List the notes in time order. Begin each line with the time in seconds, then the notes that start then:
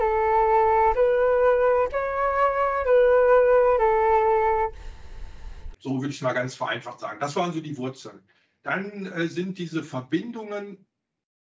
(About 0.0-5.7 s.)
0.00 A4
0.95 B4
1.92 C#5
2.85 B4
3.78 A4